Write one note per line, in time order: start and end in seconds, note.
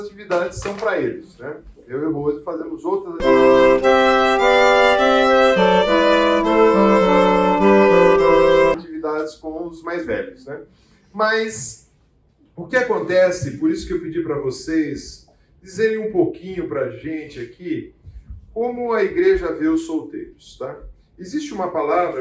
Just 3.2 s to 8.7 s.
3.20 3.79 C3
3.20 3.78 E4
3.20 3.80 G4
3.20 3.78 C5
3.79 4.38 C4
3.79 5.53 G4
3.79 4.38 C5
3.79 4.38 E5
4.38 4.97 B3
4.38 5.27 D5
4.38 4.97 F5
4.98 5.55 C4
4.98 5.56 E5
5.27 5.85 C5
5.55 5.84 F#3
5.55 5.85 A4
5.55 6.43 D5
5.85 6.43 G#3
5.85 7.01 E4
5.85 6.43 B4
6.43 6.72 A3
6.43 7.60 A4
6.43 7.59 C5
6.73 7.00 G3
7.00 7.58 F#3
7.00 8.19 D4
7.59 7.88 G3
7.59 8.74 G4
7.59 8.18 B4
7.89 8.17 F3
8.17 8.74 E3
8.17 8.74 E4
8.17 8.74 C5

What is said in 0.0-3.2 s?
atividades são para eles, né? Eu e o Rose fazemos outras